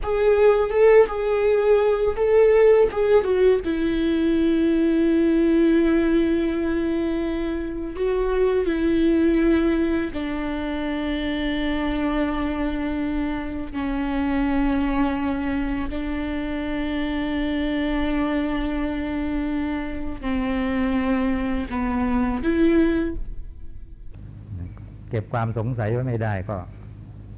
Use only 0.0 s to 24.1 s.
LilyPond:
\new Staff \with { instrumentName = "viola" } { \time 4/4 \tempo 4 = 83 gis'4 a'8 gis'4. a'4 | gis'8 fis'8 e'2.~ | e'2. fis'4 | e'2 d'2~ |
d'2. cis'4~ | cis'2 d'2~ | d'1 | c'2 b4 e'4 | }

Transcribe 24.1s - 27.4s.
เก็บความสงสัยไว้ไม่ได้ก็